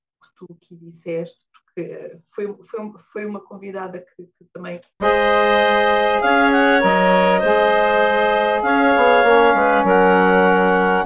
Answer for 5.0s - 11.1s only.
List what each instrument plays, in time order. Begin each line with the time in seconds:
5.00 bassoon G#3, saxophone G#4, clarinet C5 D#5
6.20 bassoon C#4, clarinet C#5 F5
6.51 clarinet F#5
6.79 bassoon F#3, saxophone A#4, clarinet D#5
7.39 bassoon G#3, saxophone G#4, clarinet C5
8.62 bassoon C#4, clarinet C#5 F5
8.96 bassoon B3
9.23 bassoon A#3, saxophone C#4
9.54 bassoon G#3, clarinet B4
9.83 bassoon F#3, clarinet A#4 F#5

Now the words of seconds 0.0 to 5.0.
tu aqui disseste, porque foi, foi, foi uma convidada que, que também